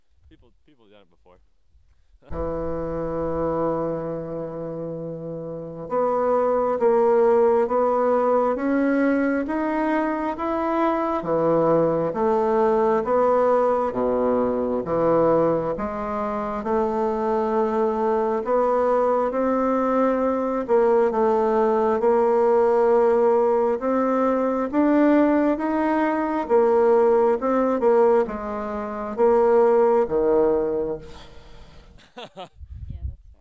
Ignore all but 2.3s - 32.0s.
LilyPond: \new Staff \with { instrumentName = "bassoon" } { \time 4/4 \tempo 4 = 67 e1 | b4 ais4 b4 cis'4 | dis'4 e'4 e4 a4 | b4 b,4 e4 gis4 |
a2 b4 c'4~ | c'8 ais8 a4 ais2 | c'4 d'4 dis'4 ais4 | c'8 ais8 gis4 ais4 dis4 | }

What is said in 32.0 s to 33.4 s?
Yeah, that's fair.